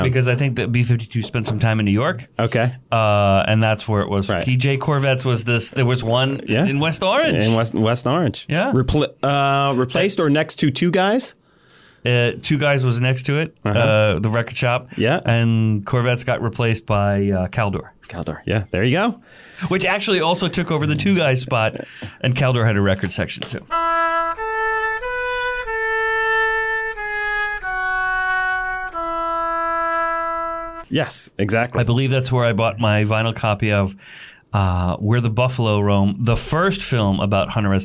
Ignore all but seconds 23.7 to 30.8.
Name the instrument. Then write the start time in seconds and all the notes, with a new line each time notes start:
oboe
23.70 E4
24.37 A4
25.01 B4
25.65 A4
26.95 G#4
27.61 F#4
28.92 E4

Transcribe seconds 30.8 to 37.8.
Yes, exactly. I believe that's where I bought my vinyl copy of uh, Where the Buffalo Roam, the first film about Hunter S.